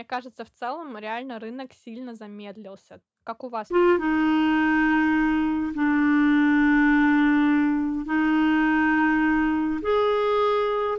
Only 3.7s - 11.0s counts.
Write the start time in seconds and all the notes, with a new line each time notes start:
3.70 F4
3.98 D#4
5.74 D4
8.05 D#4
9.81 G#4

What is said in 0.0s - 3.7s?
кажется, в целом реально рынок сильно замедлился. Как у вас